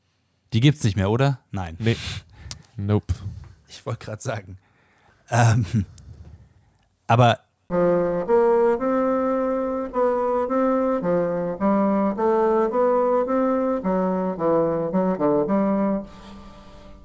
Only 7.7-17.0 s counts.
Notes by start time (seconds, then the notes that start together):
7.70 F3
8.26 A#3
8.78 C4
9.92 B3
10.48 C4
11.01 F3
11.59 G3
12.16 A3
12.70 B3
13.26 C4
13.83 F#3
14.37 E3
14.92 F#3
15.17 D3
15.47 G3